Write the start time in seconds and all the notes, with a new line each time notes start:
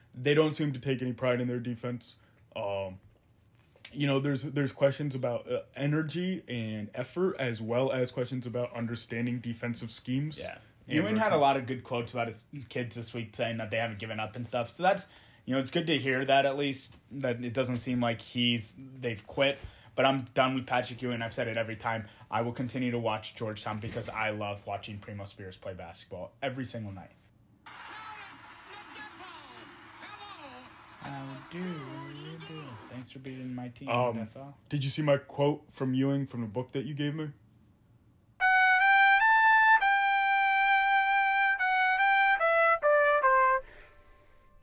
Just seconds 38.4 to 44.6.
38.40 F#5
38.80 G5
39.19 A5
39.80 G5
41.59 F#5
41.98 G5
42.39 E5
42.82 D5
43.22 C5